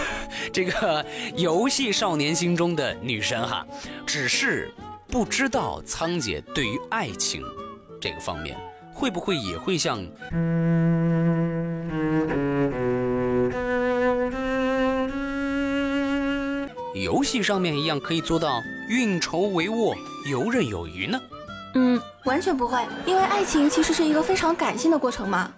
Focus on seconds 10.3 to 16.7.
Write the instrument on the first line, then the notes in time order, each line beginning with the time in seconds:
cello
10.31 E3
11.89 D#3
12.33 C#3
12.71 B2
13.51 B3
14.31 C4
15.09 C#4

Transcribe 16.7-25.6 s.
游戏上面一样，可以做到运筹帷幄、游刃有余呢？嗯，完全不会，因为爱情其实是一个非常感性的过程嘛。